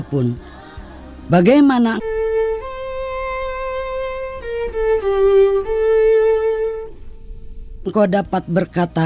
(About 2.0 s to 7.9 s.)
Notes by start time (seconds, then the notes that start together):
2.00 A4
2.60 C5
4.41 A#4
4.72 A4
5.01 G4
5.64 A4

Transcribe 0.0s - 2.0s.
pun. Bagaimana